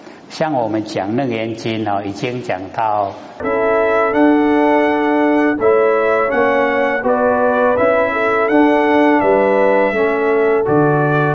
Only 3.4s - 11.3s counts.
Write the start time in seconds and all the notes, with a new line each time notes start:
3.40 C#4 E4 A4 E5
4.11 D4 F#5
5.58 A3 E4 C#5 E5
6.27 A#3 C#4 F#5
7.02 B3 F#4 B4 D5
7.76 C#4 E4 E5
8.12 A4
8.48 D4 F#5
9.20 G3 B4 E5
9.91 A3 C#4 A4
10.65 D3 F#4 D5